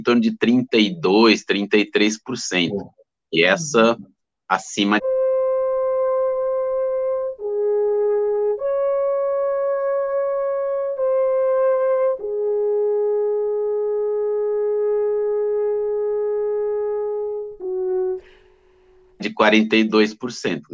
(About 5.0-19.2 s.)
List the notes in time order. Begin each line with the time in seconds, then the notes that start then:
5.00 C5
7.38 G#4
8.58 C#5
10.97 C5
12.19 G#4
17.60 F#4